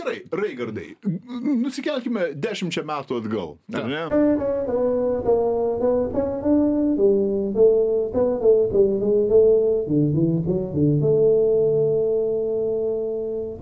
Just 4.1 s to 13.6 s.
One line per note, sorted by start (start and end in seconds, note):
4.10 4.37 D4
4.37 4.66 C#4
4.66 5.24 B3
5.24 5.80 A#3
5.80 6.09 B3
6.13 6.42 C#4
6.42 6.97 D4
6.97 7.54 G3
7.54 8.12 A3
8.14 8.40 B3
8.40 8.69 A3
8.72 9.00 G3
9.00 9.29 G#3
9.29 9.87 A3
9.87 10.13 D3
10.13 10.42 E3
10.47 10.73 F#3
10.73 11.00 D3
11.00 13.60 A3